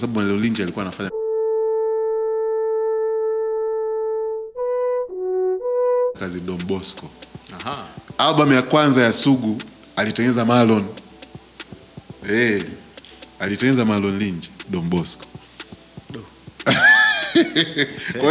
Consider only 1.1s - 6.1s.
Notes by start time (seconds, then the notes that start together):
1.10 A4
4.55 B4
5.09 F#4
5.60 B4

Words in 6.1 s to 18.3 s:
kazi Don Bosco. Aha. Album ya kwanza ya Sugu alitengeneza Marlon. Hey, alitengeneza Malon Linje Don Bosco. kwa